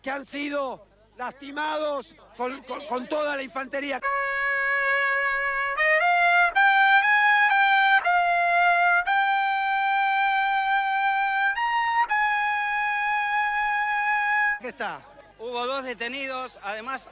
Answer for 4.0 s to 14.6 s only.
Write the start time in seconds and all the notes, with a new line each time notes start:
4.02 C#5
5.76 D#5
6.00 F5
6.54 G5
7.02 G#5
7.50 G5
8.04 F5
9.05 G5
11.55 A#5
12.08 G#5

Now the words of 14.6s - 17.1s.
que está. Hubo dos detenidos, además